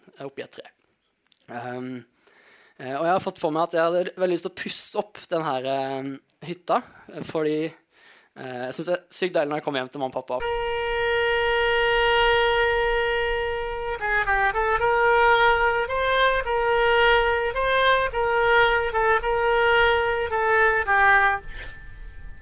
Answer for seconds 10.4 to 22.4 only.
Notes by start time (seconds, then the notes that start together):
10.40 A#4
13.99 G#4
14.25 G4
14.53 A4
14.79 A#4
15.88 C5
16.45 A#4
17.54 C5
18.12 A#4
18.92 A4
19.22 A#4
20.30 A4
20.85 G4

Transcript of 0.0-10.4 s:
oppi et tre. Um, og jeg har fått for meg at jeg hadde veldig lyst til å pusse opp denne hytta, fordi jeg syns det er sykt deilig når jeg kommer hjem til mamma og pappa